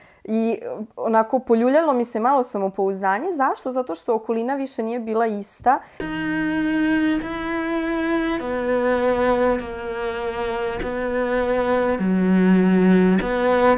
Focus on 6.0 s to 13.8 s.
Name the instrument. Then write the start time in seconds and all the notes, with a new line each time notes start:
cello
6.00 D#4
7.21 E4
8.40 B3
9.59 A#3
10.82 B3
11.98 F#3
13.21 B3